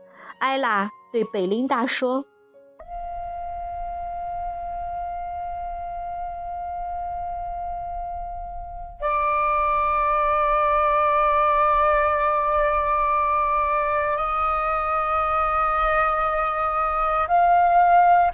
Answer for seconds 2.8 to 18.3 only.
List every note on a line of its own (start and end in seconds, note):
2.80 9.01 F5
9.01 14.17 D5
14.17 17.27 D#5
17.27 18.31 F5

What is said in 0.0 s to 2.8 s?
艾拉对贝琳达说